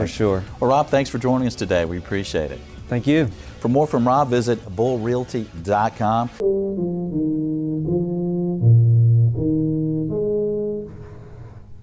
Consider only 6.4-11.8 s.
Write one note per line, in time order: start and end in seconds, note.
6.40 6.76 G3
6.76 7.10 F3
7.10 7.84 D#3
7.86 8.60 F3
8.60 9.34 A#2
9.36 10.09 D#3
10.09 10.83 G#3